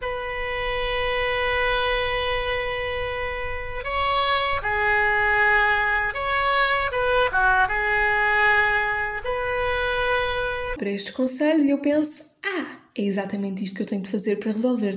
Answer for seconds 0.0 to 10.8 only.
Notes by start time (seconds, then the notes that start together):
0.01 B4
3.84 C#5
4.62 G#4
6.14 C#5
6.91 B4
7.31 F#4
7.67 G#4
9.24 B4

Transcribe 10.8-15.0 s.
para estes conselhos e eu penso: ah, é exatamente isto que eu tenho de fazer para resolver